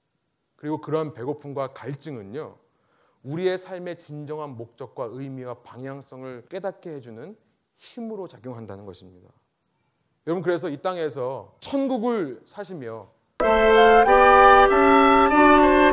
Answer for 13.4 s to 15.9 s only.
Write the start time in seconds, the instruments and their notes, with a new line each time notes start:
13.40 bassoon A3, clarinet A4, oboe C5, flute E5
13.75 flute F5
14.04 bassoon B3, clarinet G4, oboe D5, flute G5
14.68 bassoon C#4, oboe E5, flute A5
15.29 bassoon D4, clarinet F#4, oboe D5
15.61 oboe C5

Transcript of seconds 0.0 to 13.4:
그리고 그런 배고픔과 갈증은요, 우리의 삶의 진정한 목적과 의미와 방향성을 깨닫게 해주는 힘으로 작용한다는 것입니다. 여러분, 그래서 이 땅에서 천국을 사시며